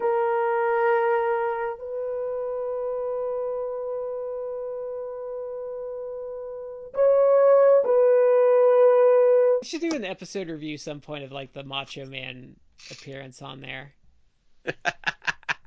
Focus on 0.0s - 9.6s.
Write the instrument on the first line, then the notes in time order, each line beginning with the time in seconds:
horn
0.00 A#4
1.78 B4
6.94 C#5
7.84 B4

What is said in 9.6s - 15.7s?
should do an episode review some point of like the Macho Man appearance on there.